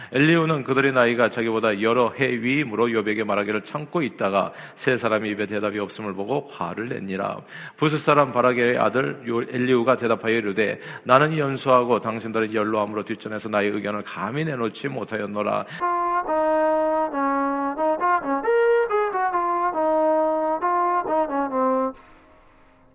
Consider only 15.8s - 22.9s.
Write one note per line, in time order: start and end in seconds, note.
15.80 16.24 F4
16.27 17.11 D#4
17.11 17.76 C#4
17.76 17.98 D#4
18.00 18.21 F4
18.22 18.43 C#4
18.43 18.87 A#4
18.89 19.11 G#4
19.12 19.32 F#4
19.32 19.73 F4
19.73 20.61 D#4
20.61 21.04 F4
21.07 21.28 D#4
21.28 21.49 C#4
21.49 21.93 C4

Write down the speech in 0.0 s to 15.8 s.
엘리우는 그들의 나이가 자기보다 여러 해 위임으로 욥에게 말하기를 참고 있다가 세 사람이 입에 대답이 없음을 보고 화를 냈니라. 부스 사람 바라겔의 아들 엘리우가 대답하여 이르되 나는 연수하고 당신들은 연로함으로 뒷전에서 나의 의견을 감히 내놓지 못하였노라.